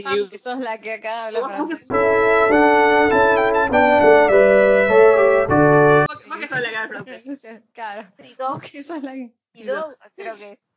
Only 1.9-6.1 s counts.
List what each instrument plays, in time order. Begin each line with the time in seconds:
1.90 tuba C#4, trombone E4, horn A4, trumpet E5
2.49 tuba D4, trombone D4, trumpet F#5
3.09 tuba C#4, trombone E4, trumpet A5
3.36 trumpet G5
3.54 trumpet A5
3.70 tuba B3, trombone D4, horn D5, trumpet G5
4.00 tuba A3, trumpet F#5
4.28 tuba G3, trombone B4, trumpet E5
4.87 tuba A3, trombone A4, horn C#5
5.16 trombone G4
5.45 tuba D3, trombone F#4, horn A4, trumpet D5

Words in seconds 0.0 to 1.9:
Sam, que sos la que acá habla francés.